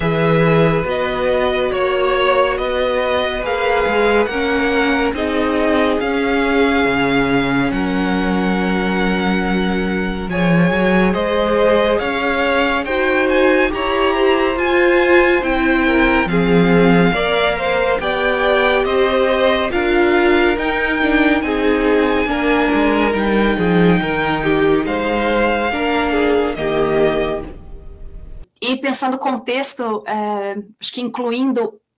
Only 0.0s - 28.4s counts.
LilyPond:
<<
  \new Staff \with { instrumentName = "violin" } { \time 4/4 \tempo 4 = 70 e''4 dis''4 cis''4 dis''4 | f''4 fis''4 dis''4 f''4~ | f''4 fis''2. | gis''4 dis''4 f''4 g''8 gis''8 |
ais''4 gis''4 g''4 f''4~ | f''4 g''4 dis''4 f''4 | g''4 gis''2 g''4~ | g''4 f''2 dis''4 | }
  \new Staff \with { instrumentName = "violin" } { \time 4/4 b'2 cis''4 b'4~ | b'4 ais'4 gis'2~ | gis'4 ais'2. | cis''4 c''4 cis''4 c''4 |
cis''8 c''2 ais'8 gis'4 | d''8 c''8 d''4 c''4 ais'4~ | ais'4 gis'4 ais'4. gis'8 | ais'8 g'8 c''4 ais'8 gis'8 g'4 | }
  \new Staff \with { instrumentName = "viola" } { \time 4/4 gis'4 fis'2. | gis'4 cis'4 dis'4 cis'4~ | cis'1 | gis'2. fis'4 |
g'4 f'4 e'4 c'4 | ais'4 g'2 f'4 | dis'8 d'8 dis'4 d'4 dis'4~ | dis'2 d'4 ais4 | }
  \new Staff \with { instrumentName = "cello" } { \time 4/4 e4 b4 ais4 b4 | ais8 gis8 ais4 c'4 cis'4 | cis4 fis2. | f8 fis8 gis4 cis'4 dis'4 |
e'4 f'4 c'4 f4 | ais4 b4 c'4 d'4 | dis'4 c'4 ais8 gis8 g8 f8 | dis4 gis4 ais4 dis4 | }
>>